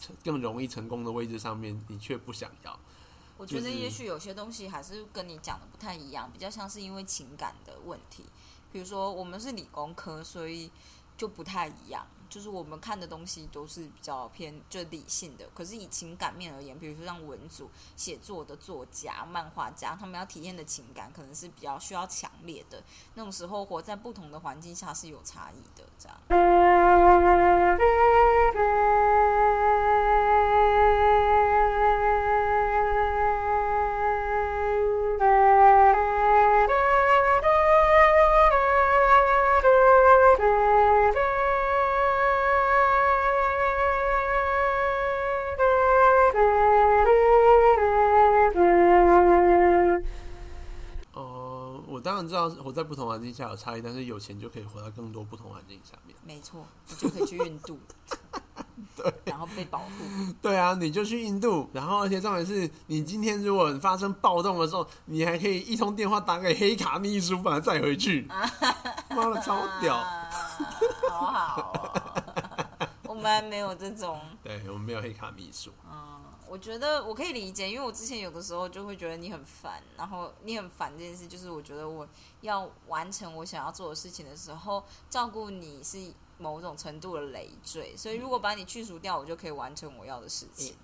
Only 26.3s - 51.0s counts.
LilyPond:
\new Staff \with { instrumentName = "flute" } { \time 4/4 \tempo 4 = 81 f'2 ais'4 gis'4~ | gis'1~ | gis'1 | g'4 gis'4 cis''4 dis''4~ |
dis''8 cis''4. c''4 gis'4 | cis''1~ | cis''2 c''4 gis'4 | ais'4 gis'4 f'2 | }